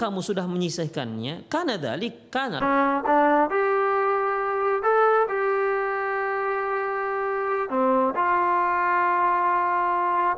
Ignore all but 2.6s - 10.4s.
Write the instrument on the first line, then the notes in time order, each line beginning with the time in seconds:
trombone
2.60 C#4
3.06 D4
3.50 G4
4.82 A4
5.28 G4
7.69 C4
8.15 F4